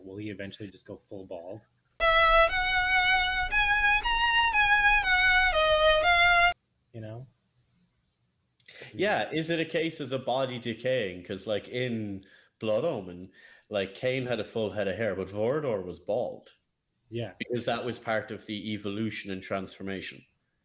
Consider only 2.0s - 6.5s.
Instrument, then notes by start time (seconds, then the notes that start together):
violin
2.00 E5
2.49 F#5
3.51 G#5
4.03 A#5
4.52 G#5
5.03 F#5
5.52 D#5
6.03 F5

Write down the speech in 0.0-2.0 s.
Will he eventually just go full bald?